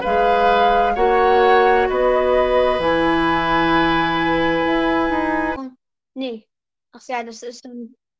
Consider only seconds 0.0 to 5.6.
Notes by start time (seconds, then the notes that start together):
0.00 G#3 G#4 B4 F5
0.95 A#3 F#4 C#5 F#5
1.88 B3 B4 D#5
2.78 E3 E4 G#5
4.65 E4
5.10 D#4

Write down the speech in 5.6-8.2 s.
ein, nee, Ach so, ja, das ist so ein,